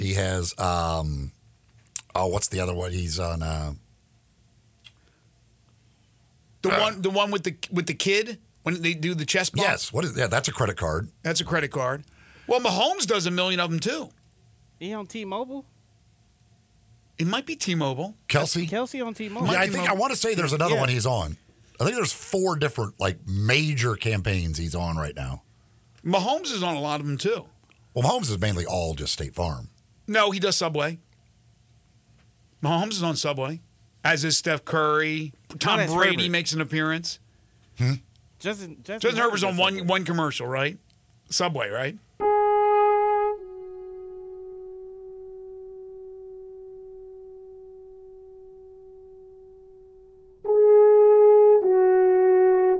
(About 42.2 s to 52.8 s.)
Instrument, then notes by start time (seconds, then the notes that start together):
horn
42.20 G#4
43.37 F#4
50.44 G#4
51.61 F#4